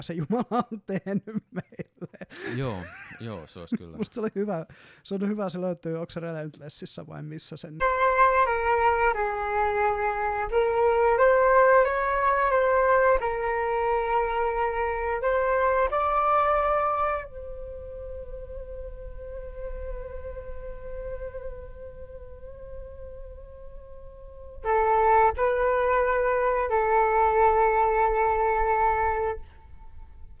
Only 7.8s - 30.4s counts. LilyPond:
\new Staff \with { instrumentName = "flute" } { \time 4/4 \tempo 4 = 89 c''4 ais'4 gis'2 | ais'4 c''4 cis''4 c''4 | ais'2. c''4 | d''2 c''2~ |
c''1~ | c''1~ | c''4 a'4 b'2 | a'1 | }